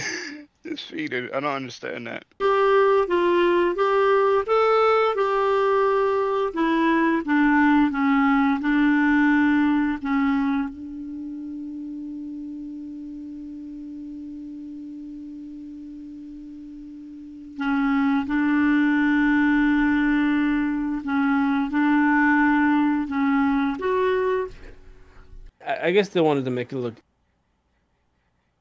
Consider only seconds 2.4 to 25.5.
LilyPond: \new Staff \with { instrumentName = "clarinet" } { \time 4/4 \tempo 4 = 87 g'4 f'4 g'4 a'4 | g'2 e'4 d'4 | cis'4 d'2 cis'4 | d'1~ |
d'1~ | d'2 cis'4 d'4~ | d'2. cis'4 | d'2 cis'4 fis'4 | }